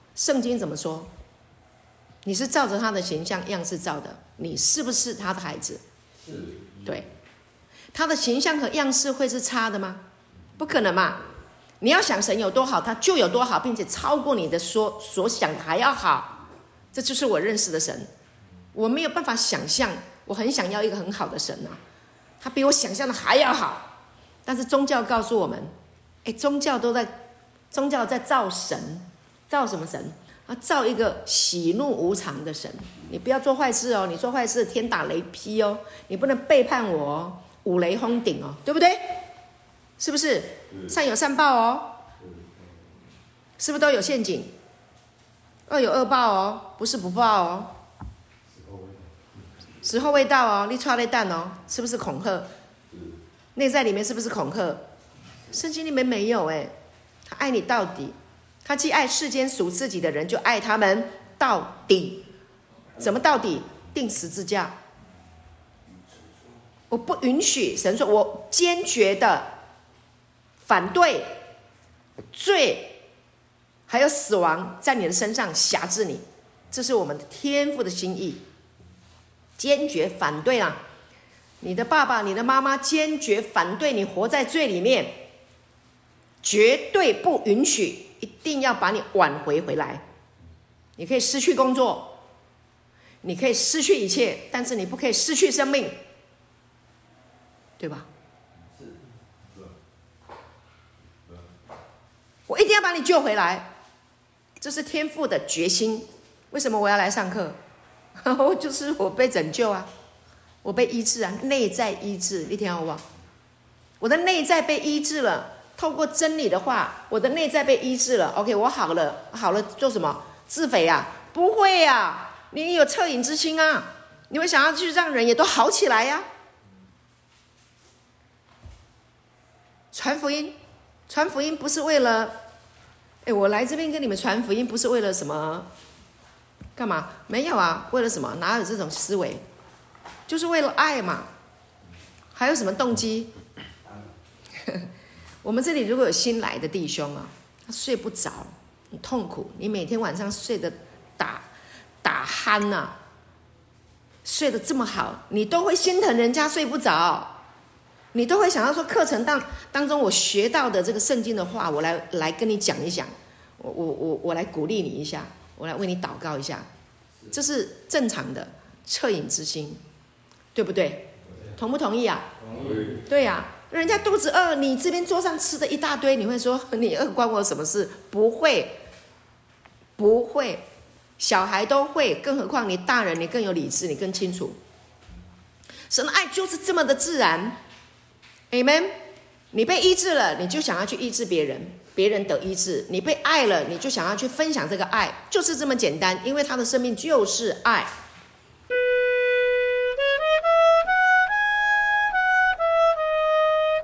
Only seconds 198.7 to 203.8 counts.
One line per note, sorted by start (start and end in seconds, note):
198.70 199.97 B4
199.97 200.18 C#5
200.18 200.40 D#5
200.42 200.85 E5
200.85 201.28 F#5
201.28 202.12 G#5
202.12 202.55 F#5
202.58 202.95 E5
202.95 203.81 D#5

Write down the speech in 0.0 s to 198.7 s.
圣经怎么说？你是照着他的形象样式造的，你是不是他的孩子？是。对，他的形象和样式会是差的吗？不可能嘛！你要想神有多好，他就有多好，并且超过你的所所想的还要好。这就是我认识的神。我没有办法想象，我很想要一个很好的神啊，他比我想象的还要好。但是宗教告诉我们，哎，宗教都在，宗教在造神。造什么神？啊，造一个喜怒无常的神。你不要做坏事哦，你做坏事天打雷劈哦，你不能背叛我哦，五雷轰顶哦，对不对？是不是？善有善报哦，是不是都有陷阱？恶有恶报哦，不是不报哦。时候未到哦，你踹了蛋哦，是不是恐吓？内在里面是不是恐吓？圣经里面没有哎，他爱你到底，他既爱世间属自己的人，就爱他们到底。怎么到底？钉十字架。我不允许神说，我坚决的反对罪，还有死亡在你的身上辖制你，这是我们的天父的心意。坚决反对啊！你的爸爸、你的妈妈坚决反对你活在罪里面，绝对不允许，一定要把你挽回回来。你可以失去工作，你可以失去一切，但是你不可以失去生命。对吧？我一定要把你救回来，这是天父的决心。为什么我要来上课？就是我被拯救啊，我被医治啊，内在医治，你听好不？我的内在被医治了，透过真理的话，我的内在被医治了。OK，我好了，好了，做什么？自肥啊？不会呀、啊，你有恻隐之心啊，你会想要去让人也都好起来呀、传福音，传福音不是为了，哎，我来这边跟你们传福音不是为了什么？干嘛？没有啊，为了什么？哪有这种思维？就是为了爱嘛。还有什么动机？我们这里如果有新来的弟兄啊，他睡不着，很痛苦。你每天晚上睡得打打鼾呐、啊，睡得这么好，你都会心疼人家睡不着。你都会想到说，课程当当中我学到的这个圣经的话，我来来跟你讲一讲，我我我我来鼓励你一下，我来为你祷告一下，这是正常的恻隐之心，对不对？同不同意啊？同意。对呀、啊，人家肚子饿，你这边桌上吃的一大堆，你会说 你饿关我什么事？不会，不会，小孩都会，更何况你大人，你更有理智，你更清楚，神的爱就是这么的自然。Amen，你被医治了，你就想要去医治别人，别人得医治；你被爱了，你就想要去分享这个爱，就是这么简单。因为他的生命就是爱。